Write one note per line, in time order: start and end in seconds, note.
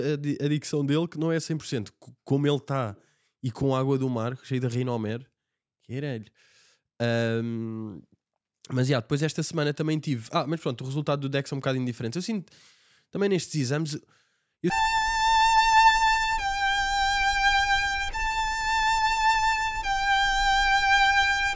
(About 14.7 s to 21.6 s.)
14.70 16.38 A5
16.38 18.10 G5
18.13 19.83 A5
19.83 21.55 G5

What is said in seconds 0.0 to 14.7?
a, a dicção dele que não é 100%. C- Como ele está e com água do mar, cheio de rinomer, caralho. Ahm, mas já, depois esta semana também tive. Ah, mas pronto, o resultado do Dex é um bocado indiferente. Eu sinto, também nestes exames, eu